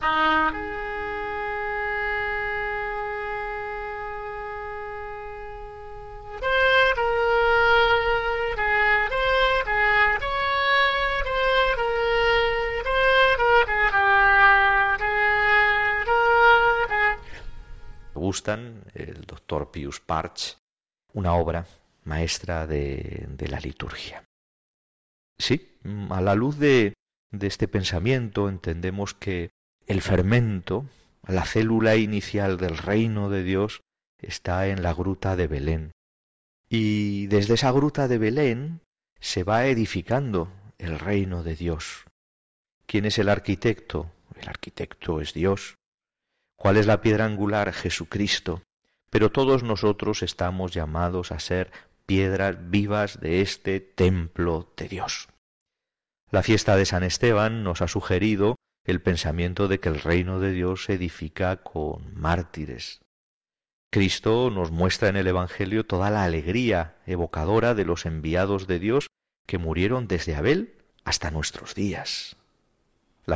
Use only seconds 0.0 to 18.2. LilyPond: \new Staff \with { instrumentName = "oboe" } { \time 4/4 \tempo 4 = 112 dis'4 gis'2.~ | gis'1~ | gis'1 | c''4 ais'2. |
gis'4 c''4 gis'4 cis''4~ | cis''4 c''4 ais'2 | c''4 ais'8 gis'8 g'2 | gis'2 ais'4. gis'8 | }